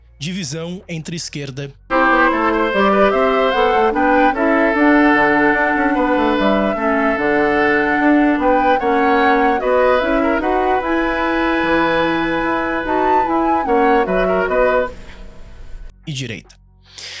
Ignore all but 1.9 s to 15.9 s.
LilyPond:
<<
  \new Staff \with { instrumentName = "flute" } { \time 4/4 \tempo 4 = 148 c''2 d''4 e''4 | fis''4 g''4 e''4 fis''4~ | fis''2. e''4~ | e''4 fis''2. |
g''4 fis''2 dis''4 | e''4 fis''4 gis''2~ | gis''2. a''4 | gis''4 fis''4 e''4 dis''4 | }
  \new Staff \with { instrumentName = "oboe" } { \time 4/4 g'4 a'8 c''4 b'8 c''4~ | c''4 b'4 a'2~ | a'2 b'2 | a'1 |
b'4 cis''2 b'4~ | b'8 ais'8 b'2.~ | b'1~ | b'4 cis''4 b'8 ais'8 b'4 | }
  \new Staff \with { instrumentName = "clarinet" } { \time 4/4 e'2 g'2 | a'4 d'4 e'4 d'4~ | d'1 | cis'4 d'2.~ |
d'4 cis'2 fis'4 | e'4 fis'4 e'2~ | e'2. fis'4 | e'4 cis'4 fis'2 | }
  \new Staff \with { instrumentName = "bassoon" } { \time 4/4 c'8 b8 a4 g4 c'4 | b8 a8 b4 cis'4 d'4 | d4 d'8 cis'8 b8 a8 g4 | a4 d2 d'4 |
b4 ais2 b4 | cis'4 dis'4 e'2 | e2 e'4 dis'4 | e'4 ais4 fis4 b4 | }
>>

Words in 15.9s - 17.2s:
e direita.